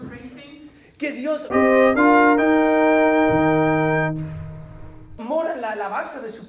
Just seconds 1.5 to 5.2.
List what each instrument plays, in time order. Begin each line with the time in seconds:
1.50 tuba C4, trombone G4, horn C5, trumpet D#5
1.94 tuba D4, trombone F4, horn A#4, trumpet F5
2.37 trombone D#4, tuba D#4, trumpet G5
3.29 tuba D#3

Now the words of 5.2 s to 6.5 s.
mora en la alabanza de su